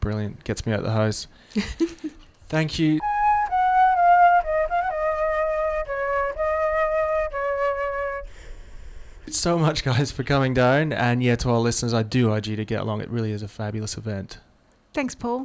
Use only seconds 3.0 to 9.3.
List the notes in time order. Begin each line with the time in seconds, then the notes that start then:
3.00 G#5
3.49 F#5
3.95 F5
4.43 D#5
4.69 F5
4.81 F#5
4.90 D#5
5.86 C#5
6.35 D#5
7.31 C#5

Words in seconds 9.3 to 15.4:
so much, guys, for coming down. And yeah, to our listeners, I do urge you to get along. It really is a fabulous event. Thanks, Paul.